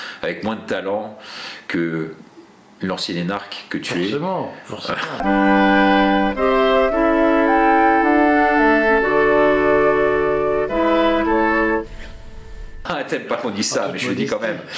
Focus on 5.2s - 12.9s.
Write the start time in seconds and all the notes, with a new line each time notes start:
5.20 G3 D4 B4 G5
6.34 C4 G4 C5 D#5
6.49 E5
6.90 C#4 E4 A4
7.47 G5
8.02 D4 F#5
8.29 D4
8.58 A3 E5
8.86 C#4
9.01 D3 F#4 D5
10.68 G#3 E4 B4 E5
11.24 A3 A4 C#5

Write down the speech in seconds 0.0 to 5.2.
avec moins de talent que l'ancien énarque que tu es. Forcément, forcément.